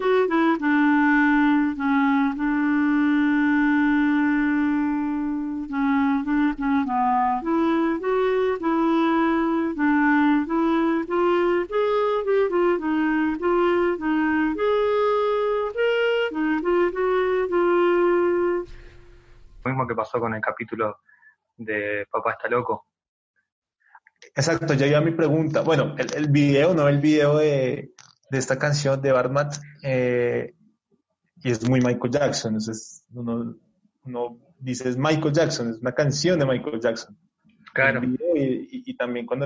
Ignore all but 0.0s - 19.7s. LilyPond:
\new Staff \with { instrumentName = "clarinet" } { \time 4/4 \tempo 4 = 103 fis'8 e'8 d'2 cis'4 | d'1~ | d'4.~ d'16 cis'4 d'8 cis'8 b16~ | b8. e'4 fis'4 e'4~ e'16~ |
e'8. d'4~ d'16 e'4 f'4 | gis'4 g'8 f'8 dis'4 f'4 | dis'4 gis'2 ais'4 | dis'8 f'8 fis'4 f'2 | }